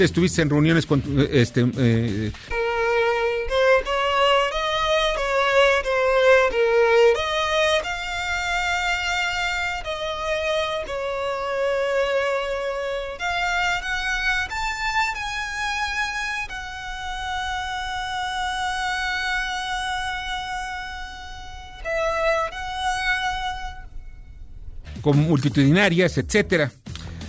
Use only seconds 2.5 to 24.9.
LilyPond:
\new Staff \with { instrumentName = "violin" } { \time 4/4 \tempo 4 = 90 ais'4. c''8 cis''4 dis''4 | cis''4 c''4 ais'4 dis''4 | f''2. dis''4~ | dis''8 cis''2.~ cis''8 |
f''4 fis''4 a''4 gis''4~ | gis''4 fis''2.~ | fis''1~ | fis''4 e''4 fis''2 | }